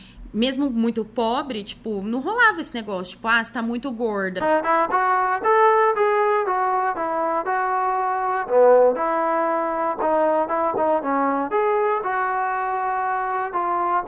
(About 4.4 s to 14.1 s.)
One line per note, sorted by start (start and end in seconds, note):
4.40 4.63 D#4
4.63 4.89 E4
4.91 5.42 F#4
5.44 5.95 A4
5.95 6.46 G#4
6.46 6.95 F#4
6.95 7.45 E4
7.45 8.47 F#4
8.47 8.95 B3
8.95 9.97 E4
10.01 10.48 D#4
10.48 10.74 E4
10.77 11.02 D#4
11.02 11.50 C#4
11.50 12.01 G#4
12.03 13.52 F#4
13.52 14.03 F4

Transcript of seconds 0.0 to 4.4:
mesmo muito pobre, tipo, não rolava esse negócio, tipo, ah, você tá muito gorda.